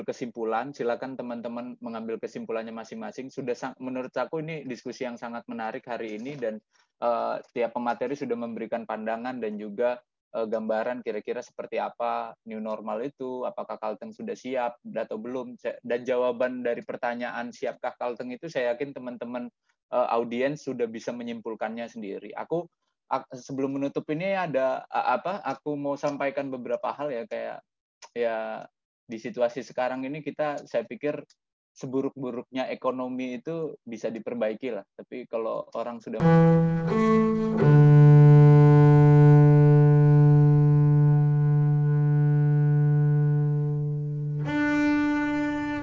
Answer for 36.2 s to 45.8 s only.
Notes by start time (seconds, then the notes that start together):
36.20 E3
36.90 A3
37.60 D3
44.45 D4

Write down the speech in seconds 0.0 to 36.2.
kesimpulan, silakan teman-teman mengambil kesimpulannya masing-masing. Sudah menurut aku ini diskusi yang sangat menarik hari ini dan uh, tiap pemateri sudah memberikan pandangan dan juga uh, gambaran kira-kira seperti apa new normal itu, apakah Kalteng sudah siap atau belum. Dan jawaban dari pertanyaan siapkah Kalteng itu saya yakin teman-teman uh, audiens sudah bisa menyimpulkannya sendiri. Aku sebelum menutup ini ada apa aku mau sampaikan beberapa hal ya kayak ya di situasi sekarang ini kita saya pikir seburuk-buruknya ekonomi itu bisa diperbaiki lah. Tapi kalau orang sudah